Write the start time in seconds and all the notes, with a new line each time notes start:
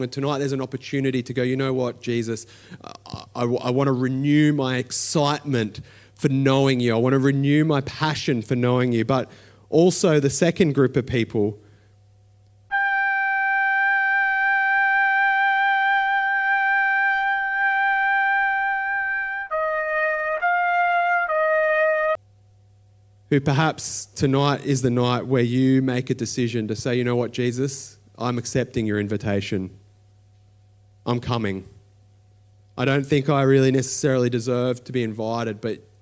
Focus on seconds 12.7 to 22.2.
12.70 G5
19.50 D#5
20.41 F5
21.28 D#5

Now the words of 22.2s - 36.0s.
who perhaps tonight is the night where you make a decision to say, you know what, Jesus, I'm accepting your invitation. I'm coming. I don't think I really necessarily deserve to be invited, but